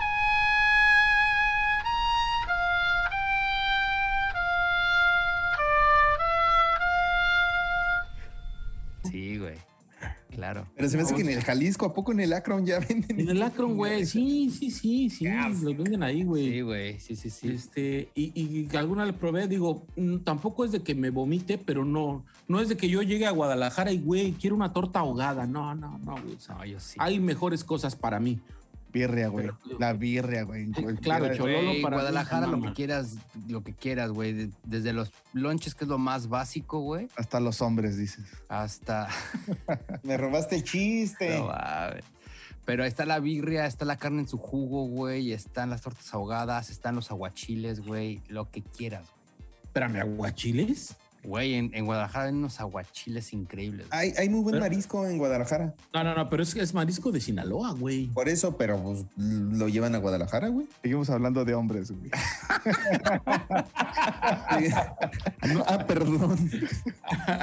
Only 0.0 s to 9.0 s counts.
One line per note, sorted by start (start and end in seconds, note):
0.00 1.84 G#5
1.84 2.46 A#5
2.47 3.09 F5
3.10 4.34 G5
4.34 5.57 F5
5.57 6.18 D5
6.18 6.79 E5
6.79 8.03 F5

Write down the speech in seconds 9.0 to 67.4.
Sí, güey. Claro. Pero se me hace que en el Jalisco, ¿a poco en el Akron ya venden? En el Akron, güey, sí, sí, sí, sí, los venden ahí, güey. Sí, güey. Sí, sí, sí. Este, y, y que alguna le probé, digo, mm, tampoco es de que me vomite, pero no, no es de que yo llegue a Guadalajara y, güey, quiero una torta ahogada. No, no, no, güey. No, yo sí. hay mejores cosas para mí. Birria, güey. Pero- La birria, güey. Claro, Chololo Güey, para Guadalajara, lo que quieras, lo que quieras, güey. De- Desde los lonches, que es lo más básico, güey, Hasta los hombres, dices. hasta. Me robaste el chiste. No, mames. Pero está la birria, está la carne en su jugo, güey. Están las tortas ahogadas, están los aguachiles, güey. Lo que quieras, Espérame, aguachiles. Güey. En, en Guadalajara hay unos aguachiles increíbles. Hay, hay muy buen Pero- marisco en Guadalajara. No, no, no, pero es que es marisco de Sinaloa, güey. Por eso, pero pues, lo llevan a Guadalajara, güey. Seguimos hablando de hombres, güey. ah, perdón.